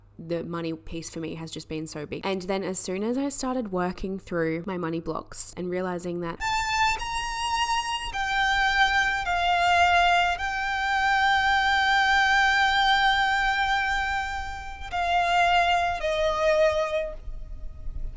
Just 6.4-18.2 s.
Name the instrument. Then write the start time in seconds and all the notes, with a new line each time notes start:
violin
6.40 A5
6.99 A#5
8.12 G5
9.25 F5
10.38 G5
14.91 F5
16.00 D#5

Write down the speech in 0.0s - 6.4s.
the money piece for me has just been so big. And then as soon as I started working through my money blocks and realizing that,